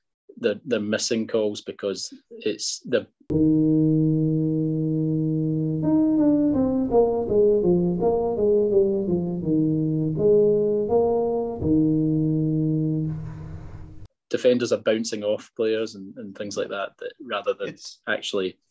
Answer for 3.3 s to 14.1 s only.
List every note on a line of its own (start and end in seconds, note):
3.30 5.82 D#3
5.82 6.17 D#4
6.17 6.53 D4
6.53 6.89 C4
6.90 7.27 A#3
7.28 7.62 G#3
7.62 7.99 F3
8.01 8.36 A#3
8.36 8.71 G#3
8.71 9.07 G3
9.07 9.42 F3
9.42 10.14 D#3
10.17 10.88 G#3
10.88 11.61 A#3
11.61 13.06 D#3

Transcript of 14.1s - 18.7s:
defenders are bouncing off players and, and things like that, that rather than it's, actually